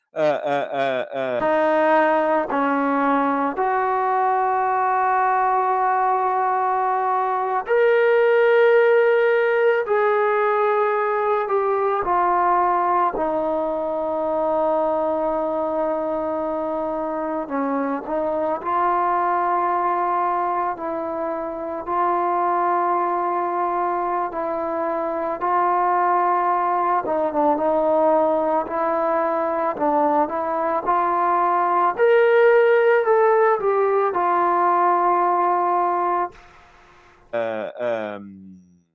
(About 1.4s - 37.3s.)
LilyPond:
\new Staff \with { instrumentName = "trombone" } { \time 4/4 \tempo 4 = 55 dis'4 cis'4 fis'2~ | fis'4.~ fis'16 ais'2 gis'16~ | gis'4~ gis'16 g'8 f'4 dis'4~ dis'16~ | dis'2~ dis'8. cis'8 dis'8 f'16~ |
f'4.~ f'16 e'4 f'4~ f'16~ | f'4 e'4 f'4. dis'16 d'16 | dis'4 e'4 d'8 e'8 f'4 | ais'4 a'8 g'8 f'2 | }